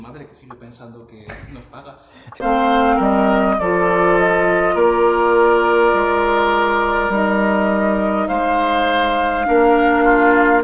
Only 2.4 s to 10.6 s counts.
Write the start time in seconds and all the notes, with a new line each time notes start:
2.40 A3 C4 C5 F5
2.95 G3 A#4 D#5
3.59 F3 F4 A4 D5
4.18 D#5
4.74 A#3 A#4 D5
5.93 G#3
7.09 G3 D#4 D#5
8.27 G#3 C5 F5
9.45 A#3 D4 A#4
10.03 F4